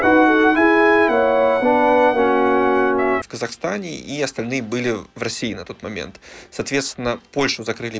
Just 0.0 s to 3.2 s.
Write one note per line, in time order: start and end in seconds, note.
0.00 0.55 D#4
0.00 0.53 F#4
0.00 0.27 B4
0.00 0.55 F#5
0.27 0.53 A4
0.53 1.60 E4
0.53 1.08 E4
0.53 1.09 G#4
0.53 1.08 G#5
1.08 1.60 A#3
1.08 1.62 C#5
1.08 2.95 F#5
1.60 2.12 B3
1.60 2.15 D4
1.60 2.14 B4
2.12 3.19 A#3
2.12 3.22 C#4
2.12 3.21 F#4
2.97 3.22 E5